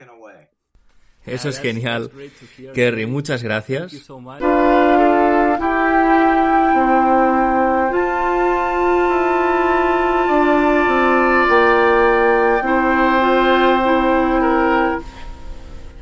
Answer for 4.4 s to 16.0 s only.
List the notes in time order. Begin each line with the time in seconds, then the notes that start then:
4.40 D4 F4 B4 F5
4.98 A4
5.56 E4 G4 G5
6.73 C4 C5
7.89 F4 A5
9.09 E4
10.27 D4 D5
10.87 C4
11.48 A#3 G5
12.60 C4 E4 C5
13.20 F4
13.84 E4
14.40 A#4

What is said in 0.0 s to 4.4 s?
Eso es genial. Kerry, muchas gracias.